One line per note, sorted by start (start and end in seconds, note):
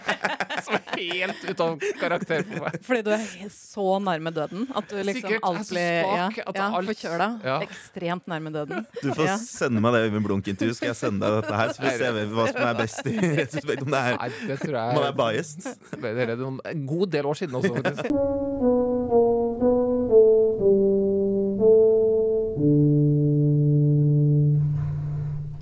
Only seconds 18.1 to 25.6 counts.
18.10 18.60 C#4
18.60 19.09 B3
19.09 19.59 A#3
19.60 20.08 B3
20.08 20.58 A3
20.59 21.58 G3
21.58 22.56 A3
22.56 24.56 D3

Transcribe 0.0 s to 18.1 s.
Som er helt ute av karakter for meg. Fordi du er så nærme døden at du liksom Sikkert. Jeg er så svak. ja, at ja, alt- forkjøla. Ja. Ekstremt nærme døden. Du får Ja. sende meg det Øyvind Blunk-intervjuet, skal jeg sende deg dette her. Så får vi se hva som er best i retrospekt. Om det er, Nei, det tror man er biased. Det er noen, en god del år siden også, faktisk.